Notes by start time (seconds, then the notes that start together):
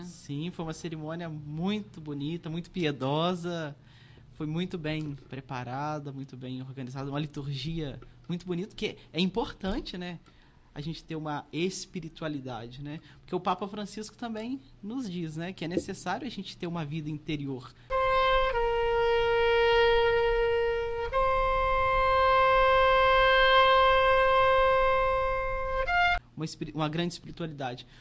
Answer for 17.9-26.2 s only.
17.90 C5
18.53 A#4
21.11 C5
25.86 F5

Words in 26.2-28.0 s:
uma, uma grande espiritualidade.